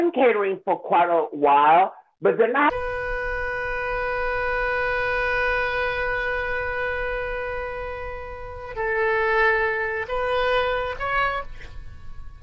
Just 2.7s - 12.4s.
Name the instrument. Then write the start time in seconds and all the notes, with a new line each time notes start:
oboe
2.70 B4
8.75 A4
10.08 B4
10.99 C#5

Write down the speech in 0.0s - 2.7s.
been catering for quite a while, but then I